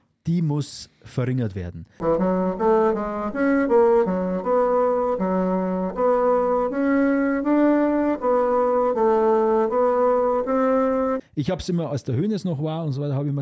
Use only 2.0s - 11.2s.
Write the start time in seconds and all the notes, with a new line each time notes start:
2.00 E3
2.17 F#3
2.58 A3
2.93 G#3
3.33 C#4
3.68 A#3
4.05 F#3
4.42 B3
5.18 F#3
5.94 B3
6.70 C#4
7.43 D4
8.20 B3
8.94 A3
9.69 B3
10.45 C4